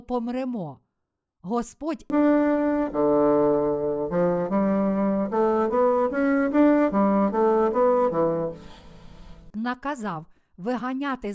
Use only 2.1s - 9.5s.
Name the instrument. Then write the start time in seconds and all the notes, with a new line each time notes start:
bassoon
2.10 D4
2.92 D3
4.10 F3
4.49 G3
5.30 A3
5.69 B3
6.11 C#4
6.51 D4
6.91 G3
7.31 A3
7.72 B3
8.10 E3